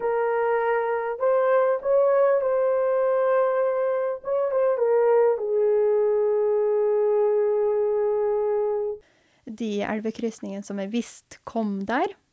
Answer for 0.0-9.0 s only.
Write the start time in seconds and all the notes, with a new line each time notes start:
0.00 A#4
1.19 C5
1.82 C#5
2.41 C5
4.24 C#5
4.51 C5
4.77 A#4
5.37 G#4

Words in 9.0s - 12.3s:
de elvekrysningene som jeg visste kom der.